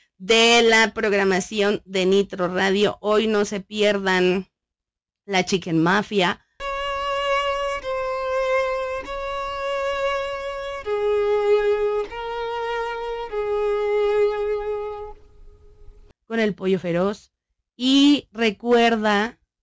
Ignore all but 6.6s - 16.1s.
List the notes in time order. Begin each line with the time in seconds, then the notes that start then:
6.60 C#5
7.81 C5
9.05 C#5
10.83 G#4
12.10 A#4
13.29 G#4